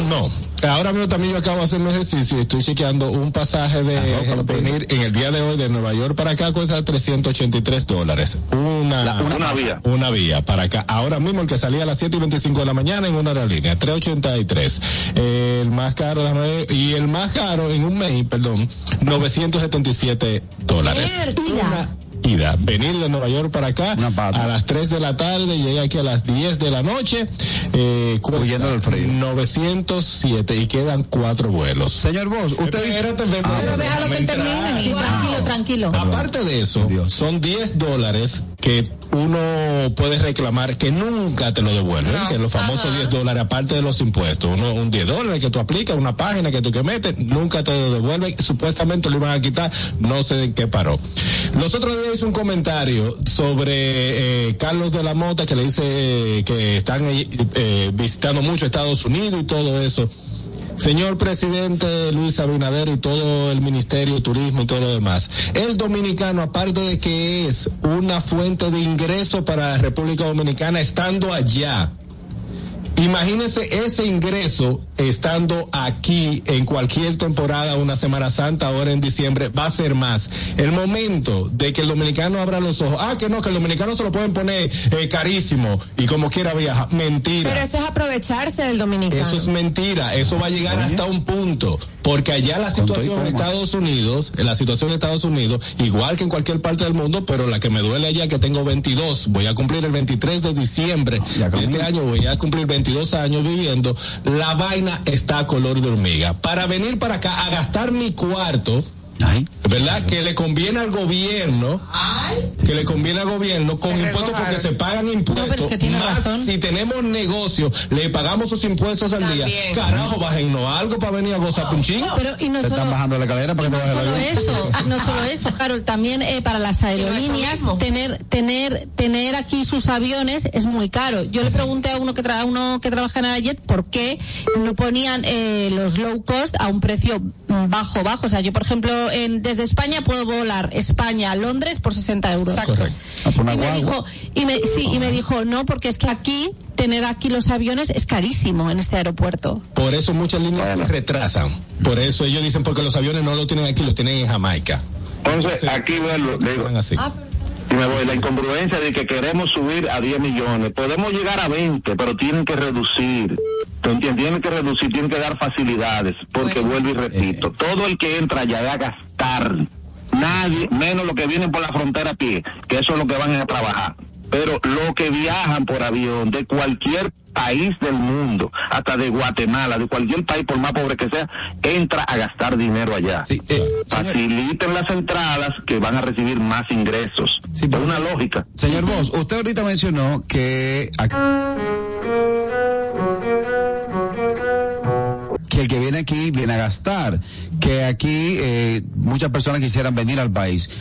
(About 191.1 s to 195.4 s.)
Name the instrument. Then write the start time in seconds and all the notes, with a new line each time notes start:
double bass
191.11 C#4
191.56 G#3
192.04 A#3
192.49 B3
192.98 F#3
193.22 A#3
193.43 B3
193.91 F#3
194.13 A#3
194.38 B3
194.84 B2